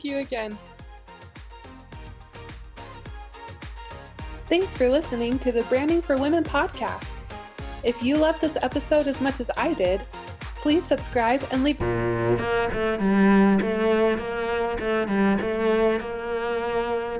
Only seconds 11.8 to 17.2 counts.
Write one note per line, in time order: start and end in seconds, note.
11.80 12.38 A#2
12.38 12.68 A#3
12.73 12.99 A3
12.99 13.59 G3
13.61 14.18 A3
14.18 14.78 A#3
14.79 15.07 A3
15.07 15.37 G3
15.41 16.00 A3
16.00 17.19 A#3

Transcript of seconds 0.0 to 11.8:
you again. Thanks for listening to the Branding for Women podcast. If you loved this episode as much as I did, please subscribe and leave